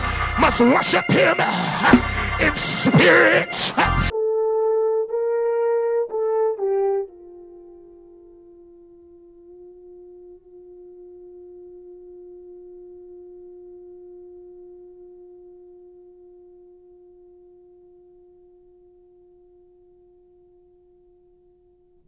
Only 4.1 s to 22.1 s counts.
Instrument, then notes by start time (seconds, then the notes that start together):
horn
4.10 A4
5.09 A#4
6.09 A4
6.58 G4
7.07 F4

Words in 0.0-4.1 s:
must worship him in spirit